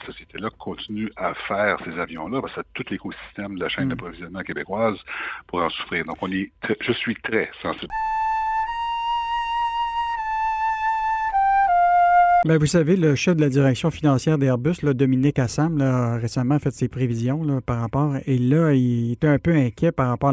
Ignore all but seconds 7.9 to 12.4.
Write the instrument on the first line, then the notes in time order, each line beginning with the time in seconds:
flute
7.90 A5
8.66 A#5
10.16 A5
11.32 G5
11.67 F5